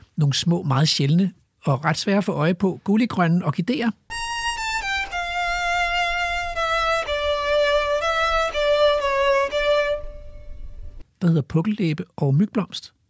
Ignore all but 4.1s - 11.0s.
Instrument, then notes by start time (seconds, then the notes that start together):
violin
4.10 A#5
4.57 A5
4.81 G5
5.11 F5
6.55 E5
7.06 D5
8.01 E5
8.53 D5
9.00 C#5
9.51 D5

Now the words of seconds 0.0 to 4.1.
nogle små, meget sjældne og ret svære at få øje på gulliggrønne orkideer,